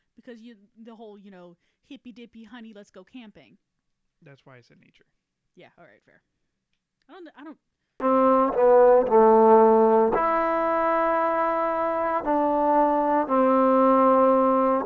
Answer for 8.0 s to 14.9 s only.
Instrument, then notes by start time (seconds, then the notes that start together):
trombone
8.00 C4
8.53 B3
9.07 A3
10.14 E4
12.23 D4
13.27 C4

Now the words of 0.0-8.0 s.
because you the whole, you know, hippy dippy honey, let's go camping. that's why I said nature. Yeah, all right, fair. I don't I don't